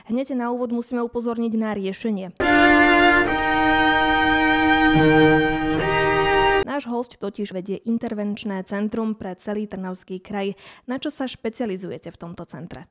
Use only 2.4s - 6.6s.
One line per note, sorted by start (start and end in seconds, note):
2.40 3.26 D4
2.40 3.25 F4
2.40 6.63 A#4
2.40 3.27 F5
3.25 5.78 D#4
3.25 4.94 D#4
3.25 5.79 G5
4.94 5.78 D#3
5.78 6.63 D#4
5.78 6.63 G4
5.78 6.63 A#5